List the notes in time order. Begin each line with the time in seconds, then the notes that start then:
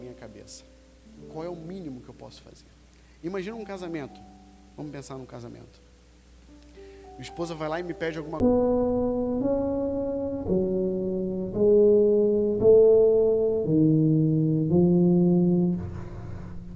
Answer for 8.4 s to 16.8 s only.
8.40 B3
9.40 C#4
10.48 F#3
11.53 G#3
12.60 A3
13.64 D#3
14.70 F3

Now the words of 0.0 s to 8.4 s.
minha cabeça? Qual é o mínimo que eu posso fazer? Imagina um casamento. Vamos pensar num casamento. Minha esposa vai lá e me pede alguma